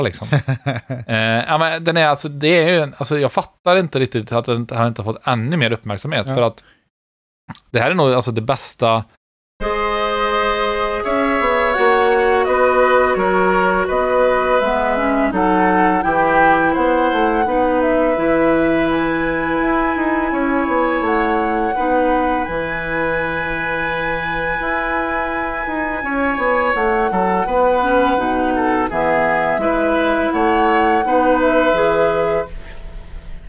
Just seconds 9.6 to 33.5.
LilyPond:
<<
  \new Staff \with { instrumentName = "flute" } { \time 4/4 \tempo 4 = 84 dis''2 e''4 fis''4 | dis''4 cis''4 dis''4 e''4 | fis''4 g''4 fis''4. e''8~ | e''4 gis''2. |
fis''2 gis''2~ | gis''1 | fis''2. e''4~ | e''4 fis''4. e''4. | }
  \new Staff \with { instrumentName = "oboe" } { \time 4/4 c''2 cis''2 | b'4 ais'4 b'2 | a'4 g'4 c''4 b'4~ | b'2. cis''4~ |
cis''4 b'2.~ | b'2. cis''4~ | cis''8 a'8 b'4. a'8 gis'4 | b'4 cis''4 b'2 | }
  \new Staff \with { instrumentName = "clarinet" } { \time 4/4 gis'2. fis'4~ | fis'2. b8 cis'8 | dis'4 e'2 dis'4 | e'1~ |
e'4 dis'4 e'2~ | e'1~ | e'4. cis'8 dis'4 b4 | e'2 dis'4 gis'4 | }
  \new Staff \with { instrumentName = "bassoon" } { \time 4/4 gis2 cis'8 b8 ais4 | b4 fis4 b4 gis4 | fis4 e4 b8 a8 b4 | e2 e'8 dis'8 cis'8 b8 |
a4 b4 e2~ | e4 e'4. dis'8 cis'8 b8 | a8 fis8 b4 b,4 e4 | gis4 a4 b4 e4 | }
>>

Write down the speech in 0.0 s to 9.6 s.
liksom. Eh, ja, men den är alltså, det är ju, alltså jag fattar inte riktigt att den inte- har inte fått ännu mer uppmärksamhet. Ja. För att det här är nog alltså det bästa